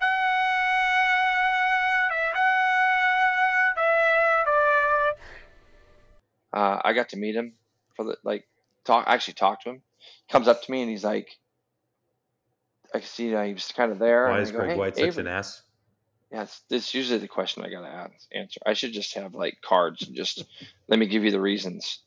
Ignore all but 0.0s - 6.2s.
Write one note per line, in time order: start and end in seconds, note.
0.00 2.10 F#5
2.10 2.33 E5
2.34 3.76 F#5
3.76 4.45 E5
4.45 5.16 D5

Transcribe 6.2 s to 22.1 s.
Uh, I got to meet him for the like talk. I actually talked to him. He comes up to me and he's like, I can see that he was kind of there. Why is go, Greg "Hey, White such an ass? Yeah, it's, it's usually the question I gotta ask, answer. I should just have like cards and just let me give you the reasons.